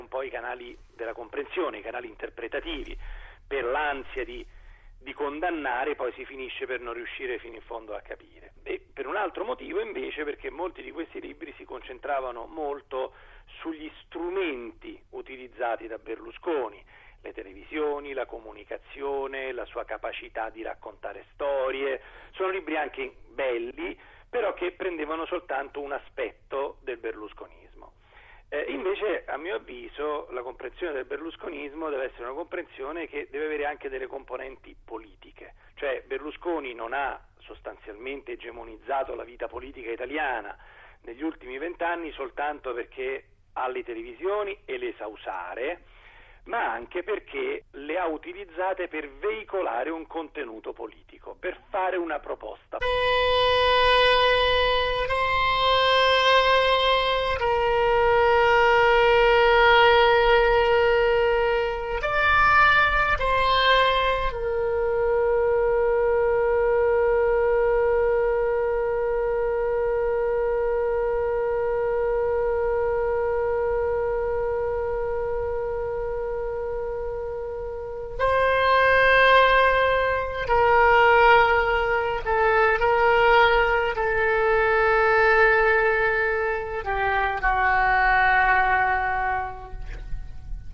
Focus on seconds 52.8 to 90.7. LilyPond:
\new Staff \with { instrumentName = "oboe" } { \time 4/4 \tempo 4 = 52 b'2 c''2 | ais'1 | d''4 c''4 ais'2~ | ais'1~ |
ais'1~ | ais'2 c''2 | ais'4. a'8 ais'4 a'4~ | a'4. g'8 fis'2 | }